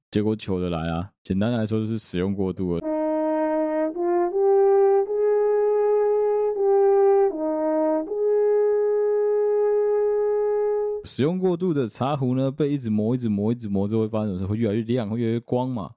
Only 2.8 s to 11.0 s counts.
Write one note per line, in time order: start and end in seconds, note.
2.81 3.94 D#4
3.94 4.31 F4
4.31 5.05 G4
5.05 6.55 G#4
6.55 7.30 G4
7.30 8.05 D#4
8.06 11.04 G#4